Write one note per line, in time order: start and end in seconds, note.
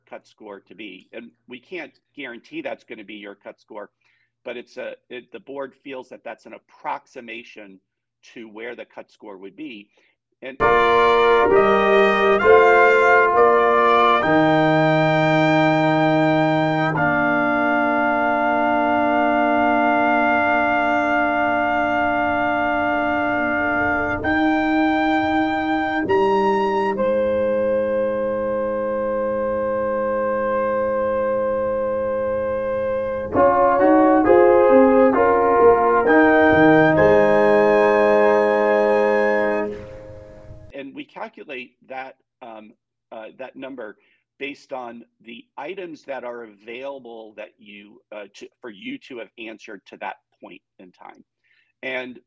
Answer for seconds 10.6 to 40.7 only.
10.60 11.48 A#3
10.60 11.50 F4
10.60 12.42 A#4
10.60 11.50 D5
11.49 12.40 G3
11.49 12.40 G4
11.49 12.39 D#5
12.39 13.33 A3
12.39 14.21 F4
12.39 13.32 C5
12.39 13.30 F5
13.32 14.23 A#3
13.32 26.95 A#4
13.32 14.22 D5
14.21 16.95 D#3
14.21 16.94 D#4
14.21 16.95 G5
16.95 24.22 A#3
16.95 24.22 D4
16.95 24.22 F5
24.22 26.04 D#4
24.22 33.31 D#4
24.22 26.05 G5
26.06 26.96 G3
26.06 26.95 A#5
26.95 33.33 G#3
26.95 33.32 C5
26.95 36.04 G#5
33.32 33.79 C#4
33.32 33.79 F4
33.32 34.23 C#5
33.79 34.25 D#4
33.79 34.24 F#4
34.24 34.69 F4
34.24 35.13 G#4
34.24 35.15 C5
34.69 35.13 C4
35.13 35.58 C#4
35.13 36.04 F4
35.13 36.94 A#4
35.60 36.05 A#3
36.05 36.51 D#4
36.05 39.70 D#4
36.05 36.95 G5
36.51 36.97 D#3
36.94 39.70 G#3
36.94 39.67 C5
36.94 39.68 G#5